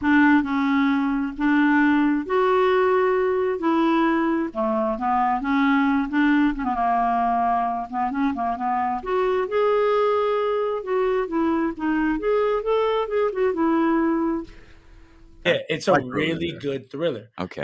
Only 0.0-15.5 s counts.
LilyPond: \new Staff \with { instrumentName = "clarinet" } { \time 4/4 \tempo 4 = 133 d'4 cis'2 d'4~ | d'4 fis'2. | e'2 a4 b4 | cis'4. d'4 cis'16 b16 ais4~ |
ais4. b8 cis'8 ais8 b4 | fis'4 gis'2. | fis'4 e'4 dis'4 gis'4 | a'4 gis'8 fis'8 e'2 | }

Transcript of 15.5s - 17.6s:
yeah, it's a like thrillers, really yeah. good thriller. Okay.